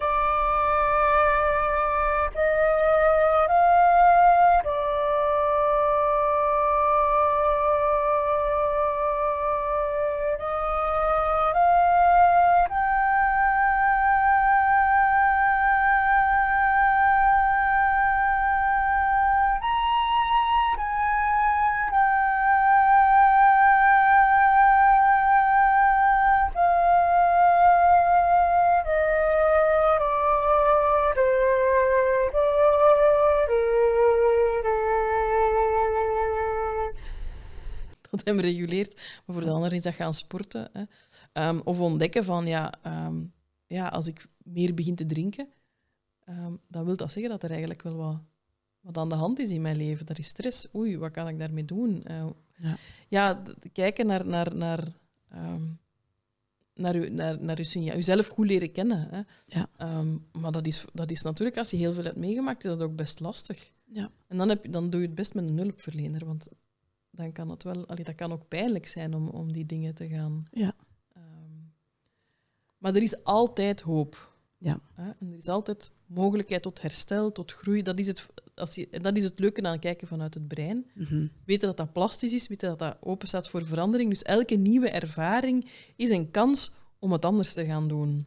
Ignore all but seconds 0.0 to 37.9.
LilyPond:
\new Staff \with { instrumentName = "flute" } { \time 4/4 \tempo 4 = 52 d''2 dis''4 f''4 | d''1~ | d''4 dis''4 f''4 g''4~ | g''1~ |
g''4 ais''4 gis''4 g''4~ | g''2. f''4~ | f''4 dis''4 d''4 c''4 | d''4 ais'4 a'2 | }